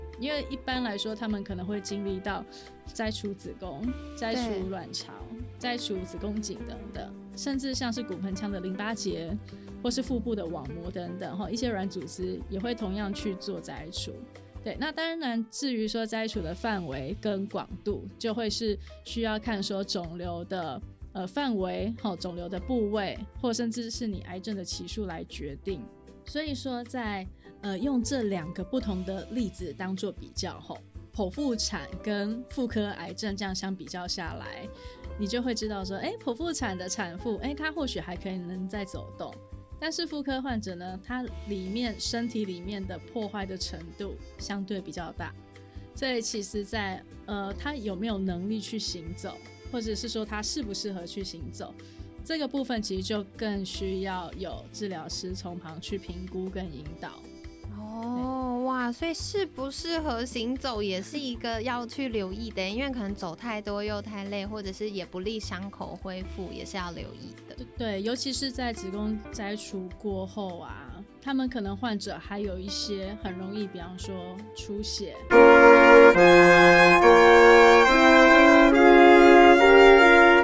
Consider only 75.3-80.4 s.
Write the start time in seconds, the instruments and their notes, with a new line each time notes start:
75.30 bassoon A#3, horn C#4, trumpet F4, violin A#4
76.13 bassoon F3, horn F4, trumpet C5, violin G#5
77.01 bassoon A#3, trumpet C#5, violin G5
77.84 bassoon C4, horn E4, trumpet C5
78.31 bassoon C#4
78.71 horn F4, trumpet G#4, violin F5
79.59 horn G4, trumpet A#4
80.00 horn F4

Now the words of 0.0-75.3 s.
因为一般来说他们可能会经历到摘除子宫、摘除卵巢、摘除子宫颈等等，甚至像是骨盆腔的淋巴结。或是腹部的网膜等等哈，一些软组织也会同样去做摘除。对，那当然，至于说摘除的范围跟广度，就会是需要看说肿瘤的呃范围、哈肿瘤的部位，或甚至是你癌症的期数来决定。所以说，在呃用这两个不同的例子当做比较后，剖腹产跟妇科癌症这样相比较下来，你就会知道说，哎，剖腹产的产妇，哎，她或许还可以能再走动。但是妇科患者呢，他里面身体里面的破坏的程度相对比较大，所以其实，在呃，他有没有能力去行走，或者是说他适不适合去行走，这个部分其实就更需要有治疗师从旁去评估跟引导。哦，哇，所以适不适合行走也是一个要去留意的，因为可能走太多又太累，或者是也不利伤口恢复，也是要留意的。对，尤其是在子宫摘除过后啊，他们可能患者还有一些很容易，比方说出血